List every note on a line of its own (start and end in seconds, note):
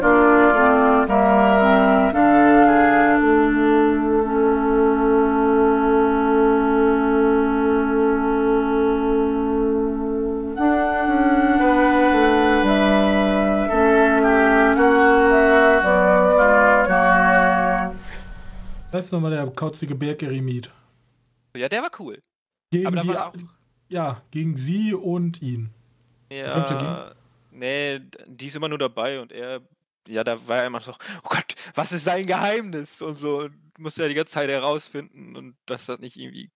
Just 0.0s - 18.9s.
0.00 0.52 A#3
0.00 0.53 D4
0.00 1.06 F4
0.00 1.06 D5
0.52 1.05 A3
0.52 1.07 C4
1.07 2.12 G3
1.07 1.59 A#3
1.07 2.13 A#4
1.07 2.12 E5
1.60 2.12 C4
2.12 3.18 D3
2.12 4.22 D4
2.12 2.66 A4
2.12 3.17 F5
2.66 3.17 G#4
3.17 10.57 A3
3.17 11.59 A4
3.17 10.54 E5
4.24 10.55 C#4
10.54 11.07 D4
10.54 13.70 D4
10.54 12.64 F#5
11.07 11.59 C#4
11.59 12.11 B3
11.59 13.68 B4
12.11 12.62 A3
12.62 13.67 G3
12.62 14.75 E5
13.68 14.76 A3
13.68 15.81 C#4
13.68 14.21 A4
14.23 14.75 G4
14.75 15.81 A#3
14.75 16.34 F#4
14.75 15.27 F#5
15.29 15.82 E5
15.81 16.33 F#3
15.81 16.87 B3
15.81 16.84 D5
16.34 16.87 G#3
16.34 16.88 F4
16.84 17.92 F#3
16.84 17.93 A#3
16.84 17.93 F#4
16.84 17.89 C#5